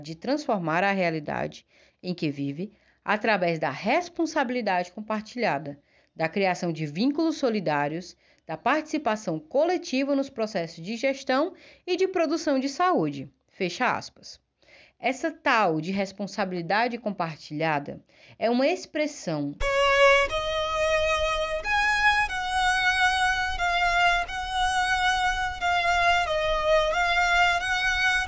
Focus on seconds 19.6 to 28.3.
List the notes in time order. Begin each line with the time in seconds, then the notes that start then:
19.61 C#5
20.29 D#5
21.64 G#5
22.28 F#5
23.58 F5
24.28 F#5
25.60 F5
26.26 D#5
26.93 F5
27.60 F#5